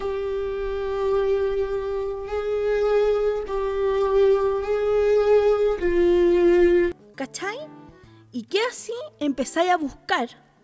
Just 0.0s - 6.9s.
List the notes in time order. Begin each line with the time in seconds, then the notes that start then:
0.00 G4
2.28 G#4
3.47 G4
4.63 G#4
5.79 F4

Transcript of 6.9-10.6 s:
¿Cachai? Y que así empezáis a buscar